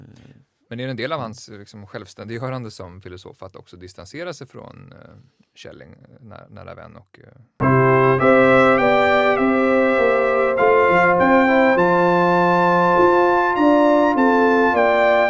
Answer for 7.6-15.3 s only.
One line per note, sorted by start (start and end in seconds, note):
7.60 8.19 C3
7.60 8.18 E4
7.60 8.20 G4
7.60 8.19 C5
8.18 8.79 C4
8.18 10.56 G4
8.18 8.79 C5
8.18 8.78 E5
8.78 9.38 B3
8.78 9.38 D5
8.78 9.36 G5
9.36 9.97 C4
9.36 13.55 C5
9.36 10.55 E5
9.98 10.57 A#3
10.56 10.89 A3
10.56 11.47 F4
10.56 11.16 F5
10.89 11.19 F3
11.19 11.75 C4
11.19 11.77 G5
11.47 11.76 E4
11.75 12.94 F3
11.75 15.30 F4
11.75 13.55 A5
12.97 13.56 F4
13.55 14.15 D4
13.55 14.15 D5
13.55 14.15 A#5
14.15 14.73 C4
14.15 14.73 A4
14.15 14.75 A5
14.73 15.30 A#3
14.73 15.30 D5
14.73 15.30 G5